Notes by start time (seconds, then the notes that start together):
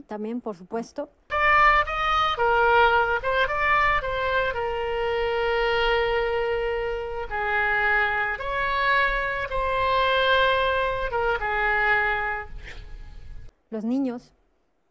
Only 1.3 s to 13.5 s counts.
1.30 D5
1.86 D#5
2.37 A#4
3.22 C5
3.47 D5
4.02 C5
4.54 A#4
7.30 G#4
8.38 C#5
9.50 C5
11.11 A#4
11.40 G#4